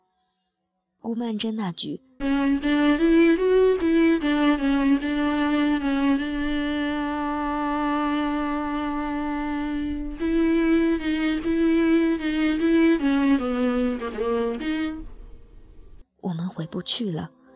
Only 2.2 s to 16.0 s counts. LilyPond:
\new Staff \with { instrumentName = "viola" } { \time 4/4 \tempo 4 = 150 cis'4 d'4 e'4 fis'4 | e'4 d'4 cis'4 d'4~ | d'4 cis'4 d'2~ | d'1~ |
d'1 | e'2 dis'4 e'4~ | e'4 dis'4 e'4 cis'4 | b4. ais16 gis16 ais4 dis'4 | }